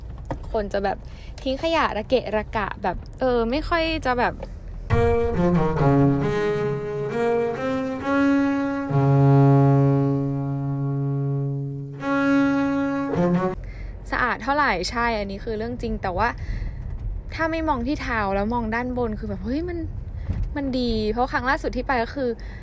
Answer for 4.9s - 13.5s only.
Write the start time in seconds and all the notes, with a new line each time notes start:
4.90 A#3
5.35 F3
5.55 D#3
5.79 C#3
6.22 G#3
7.11 A#3
7.56 C4
8.01 C#4
8.90 C#3
12.00 C#4
13.15 F3
13.35 F#3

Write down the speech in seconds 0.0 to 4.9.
คนจะแบบทิ้งขยะระเกะระกะแบบ เออ ไม่ค่อยจะแบบ